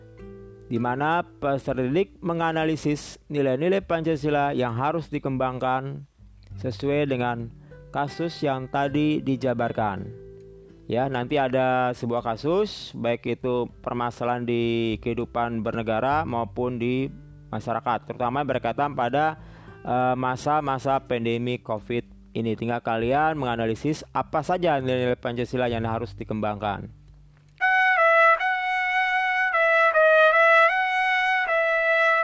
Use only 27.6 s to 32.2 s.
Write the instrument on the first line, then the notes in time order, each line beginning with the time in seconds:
trumpet
27.60 F#5
27.97 E5
28.39 F#5
29.53 E5
29.93 D#5
30.32 E5
30.69 F#5
31.47 E5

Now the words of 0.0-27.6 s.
di mana peserta didik menganalisis nilai-nilai Pancasila yang harus dikembangkan sesuai dengan kasus yang tadi dijabarkan. Ya, nanti ada sebuah kasus baik itu permasalahan di kehidupan bernegara maupun di masyarakat, terutama berkaitan pada eh, masa-masa uh, pandemi Covid ini. Tinggal kalian menganalisis apa saja nilai-nilai Pancasila yang harus dikembangkan.